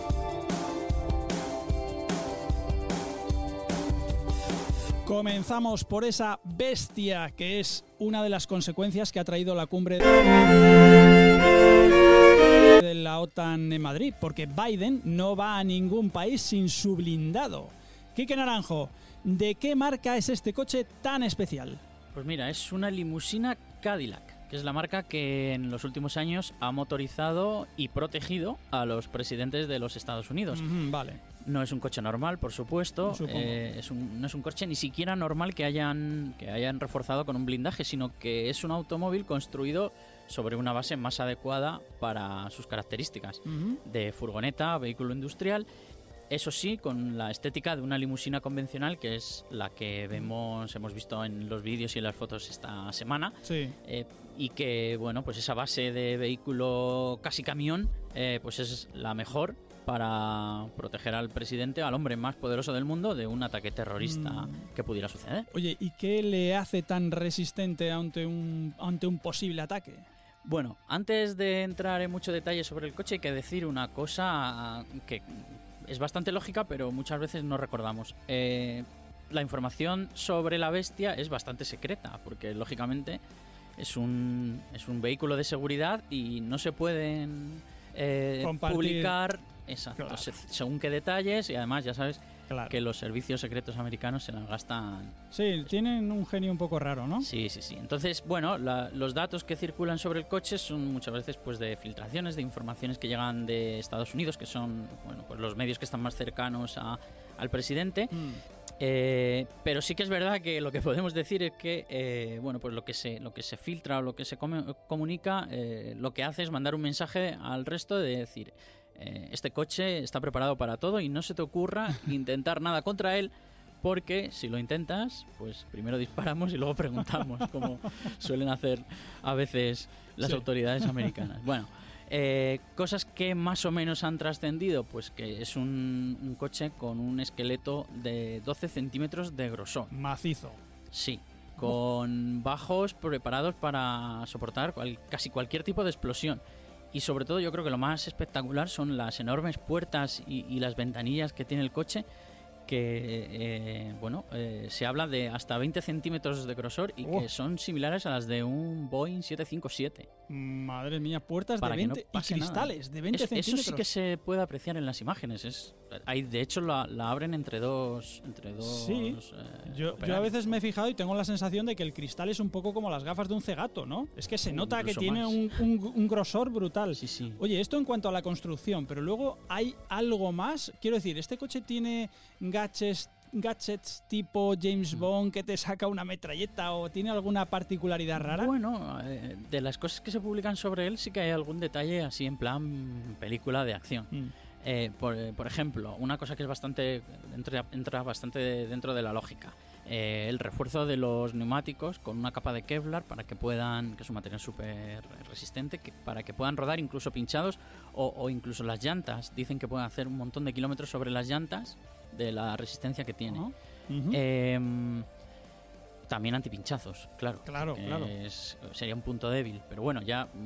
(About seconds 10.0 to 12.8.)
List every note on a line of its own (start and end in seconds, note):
10.00 10.24 A3
10.00 11.42 C4
10.00 10.24 C5
10.00 11.89 F5
10.24 10.44 G3
10.24 10.47 A#4
10.44 11.39 F3
10.44 11.38 A4
11.38 11.90 A3
11.38 12.37 F4
11.38 11.86 C5
11.89 12.37 A#3
11.89 12.60 A#4
11.89 12.36 C#5
12.37 12.80 C4
12.37 12.80 D#4
12.37 12.80 D#5
12.60 12.80 A4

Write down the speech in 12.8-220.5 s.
de la OTAN en Madrid, porque Biden no va a ningún país sin su blindado. Quique Naranjo, ¿de qué marca es este coche tan especial? Pues mira, es una limusina Cadillac, que es la marca que en los últimos años ha motorizado y protegido a los presidentes de los Estados Unidos. Vale. No es un coche normal, por supuesto. Eh, es un- no es un coche ni siquiera normal que hayan, que hayan reforzado con un blindaje, sino que es un automóvil construido sobre una base más adecuada para sus características. De furgoneta, vehículo industrial. Eso sí, con la estética de una limusina convencional, que es la que vemos, hemos visto en los vídeos y en las fotos esta semana. Sí. Eh, y que bueno pues esa base de vehículo casi camión eh, pues es la mejor para proteger al presidente al hombre más poderoso del mundo de un ataque terrorista Mm. que pudiera suceder Oye, ¿y qué le hace tan resistente ante un, ante un posible ataque? bueno antes de entrar en mucho detalle sobre el coche hay que decir una cosa que es bastante lógica pero muchas veces no recordamos Eh, la información sobre la bestia es bastante secreta porque lógicamente es un, es un vehículo de seguridad y no se pueden eh, publicar exacto, Claro. se- según qué detalles y además ya sabes Claro. que los servicios secretos americanos se las gastan Sí, tienen un genio un poco raro, ¿no? Sí, sí, sí. Entonces, bueno, la- los datos que circulan sobre el coche son muchas veces pues de filtraciones, de informaciones que llegan de Estados Unidos, que son bueno, pues los medios que están más cercanos a- al presidente. Mm. Eh, pero sí que es verdad que lo que podemos decir es que eh, bueno, pues lo que se, lo que se filtra o lo que se come- comunica, eh, lo que hace es mandar un mensaje al resto de decir eh, este coche está preparado para todo y no se te ocurra intentar nada contra él. Porque si lo intentas, pues primero disparamos y luego preguntamos, como suelen hacer a veces las Sí. autoridades americanas. Bueno, eh, cosas que más o menos han trascendido, pues que es un, un coche con un esqueleto de 12 centímetros de grosor. Macizo. Sí, con bajos preparados para soportar cual- casi cualquier tipo de explosión. Y sobre todo yo creo que lo más espectacular son las enormes puertas y, y las ventanillas que tiene el coche, que eh, bueno, eh, se habla de hasta 20 centímetros de grosor y Oh. que son similares a las de un Boeing 757. Madre mía, puertas Para de que no 20 y nada. cristales de 20 Eso- Eso centímetros. sí que se puede apreciar en las imágenes. Es, hay, de hecho, la, la abren entre dos. Entre dos Sí. eh, Yo, yo a veces me he fijado y tengo la sensación de que el cristal es un poco como las gafas de un cegato, ¿no? Es que se nota que tiene un- un grosor brutal. Sí, sí. Oye, esto en cuanto a la construcción, pero luego hay algo más. Quiero decir, ¿este coche tiene gadgets, gadgets tipo James Mm. Bond que te saca una metralleta o tiene alguna particularidad rara? Bueno, eh, de las cosas que se publican sobre él sí que hay algún detalle así en plan película de acción. Mm. Eh, por, por ejemplo, una cosa que es bastante entra, entra bastante dentro de la lógica. eh, el refuerzo de los neumáticos con una capa de Kevlar para que puedan, que es un material súper resistente, que, para que puedan rodar incluso pinchados o, o incluso las llantas. Dicen que pueden hacer un montón de kilómetros sobre las llantas de la resistencia que tiene. Ajá. Ujú. Em, también antipinchazos, claro. Claro, claro. es- sería un punto débil, pero bueno, ya